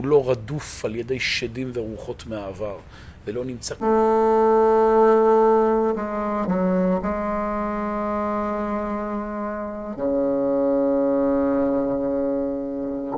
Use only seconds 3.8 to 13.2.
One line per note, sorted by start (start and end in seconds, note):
3.80 5.94 A3
5.95 6.46 G#3
6.46 7.00 F#3
7.02 9.96 G#3
9.96 13.17 C#3